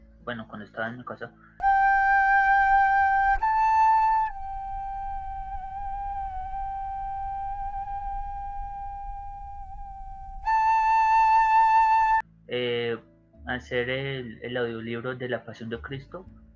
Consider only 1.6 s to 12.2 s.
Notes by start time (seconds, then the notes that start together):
1.60 G5
3.40 A5
4.28 G5
10.44 A5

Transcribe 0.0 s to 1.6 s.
bueno, cuando estaba en mi casa,